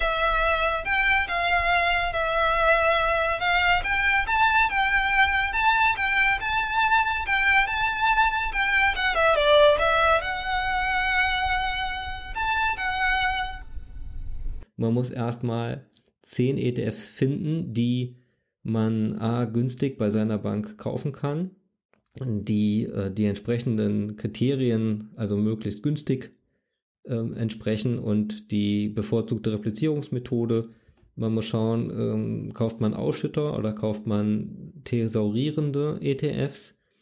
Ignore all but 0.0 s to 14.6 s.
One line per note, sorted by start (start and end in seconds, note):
0.00 0.85 E5
0.85 1.27 G5
1.27 2.13 F5
2.13 3.40 E5
3.40 3.82 F5
3.83 4.26 G5
4.26 4.69 A5
4.69 5.52 G5
5.52 5.95 A5
5.96 6.38 G5
6.40 7.25 A5
7.26 7.66 G5
7.66 8.51 A5
8.52 8.95 G5
8.95 9.15 F#5
9.15 9.35 E5
9.35 9.78 D5
9.79 10.21 E5
10.21 12.34 F#5
12.34 12.76 A5
12.76 13.61 F#5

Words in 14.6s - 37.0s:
Man muss erstmal 10 ETFs finden, die man A, günstig bei seiner Bank kaufen kann, die äh, die entsprechenden Kriterien, also möglichst günstig ähm, entsprechen und die bevorzugte Replizierungsmethode. Man muss schauen, ähm, kauft man Ausschütter oder kauft man thesaurierende ETFs